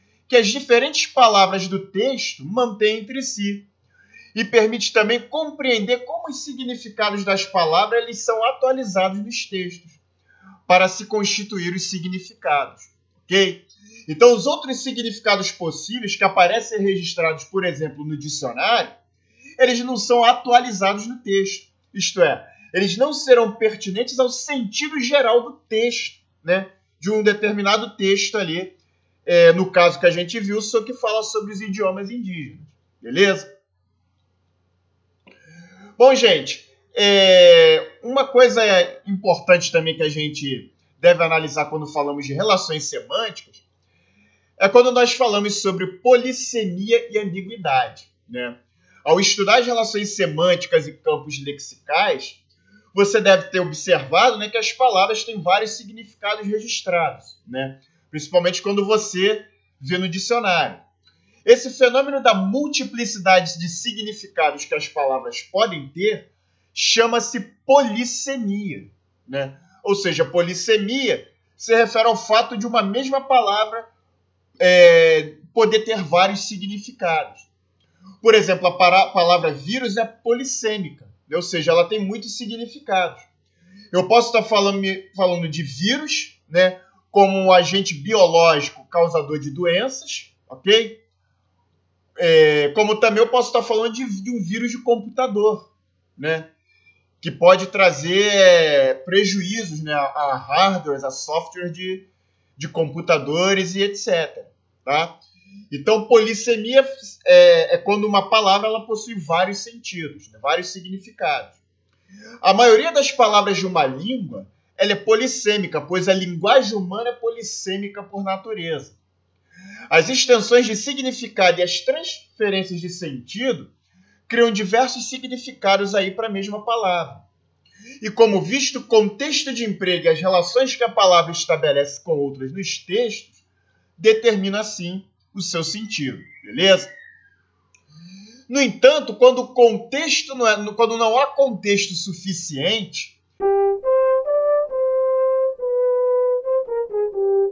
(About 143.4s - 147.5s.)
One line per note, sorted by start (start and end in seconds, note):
143.40 143.82 G4
143.83 144.25 C5
144.25 144.68 D5
144.69 145.56 C5
145.58 146.44 B4
146.44 146.65 C5
146.67 146.89 A#4
146.90 147.12 G#4
147.13 147.52 G4